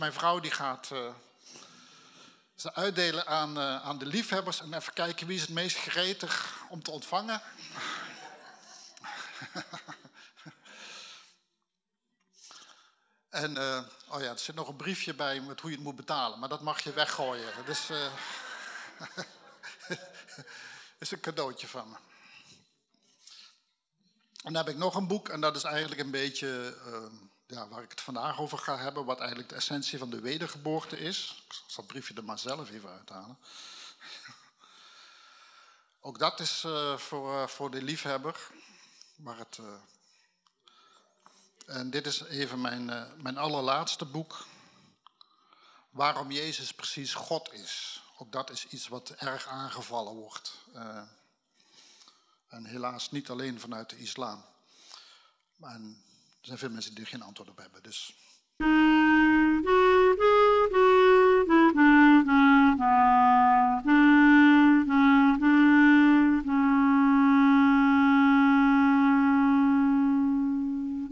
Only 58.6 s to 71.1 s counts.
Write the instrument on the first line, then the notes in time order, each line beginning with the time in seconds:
clarinet
58.60 D#4
59.63 F#4
60.17 G#4
60.70 F#4
61.46 E4
61.73 D4
62.24 C#4
62.76 B3
63.84 D4
64.85 C#4
65.38 D4
66.44 C#4